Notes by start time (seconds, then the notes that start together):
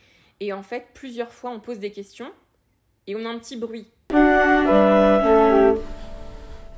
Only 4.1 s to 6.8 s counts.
4.10 D4 F#4 F#5
4.64 G3 B4 E5
5.20 A3 C#4
5.26 A4
5.49 G4